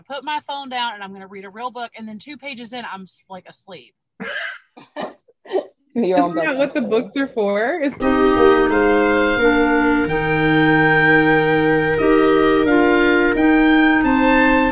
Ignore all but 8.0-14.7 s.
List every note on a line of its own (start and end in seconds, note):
8.00 8.35 C4
8.00 9.38 D#4
8.00 8.70 G4
8.00 8.70 D#5
8.36 8.69 A#3
8.69 9.36 G#3
8.69 9.39 C5
8.69 10.08 F5
9.36 10.04 A#3
9.36 10.08 D4
9.36 14.04 A#4
10.04 11.94 D#3
10.04 11.97 D#4
10.04 11.97 G5
11.97 12.64 D#4
11.97 12.67 G4
11.97 12.66 D#5
12.64 13.33 D4
12.64 13.36 F4
12.64 13.35 F5
13.35 14.03 D#4
13.35 14.72 D#4
13.35 14.03 G5
14.03 14.72 C4
14.03 14.72 C5
14.03 14.72 A5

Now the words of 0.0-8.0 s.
put my phone down and I'm gonna read a real book, and then two pages in, I'm like asleep. Your Isn't that what the books are for? Is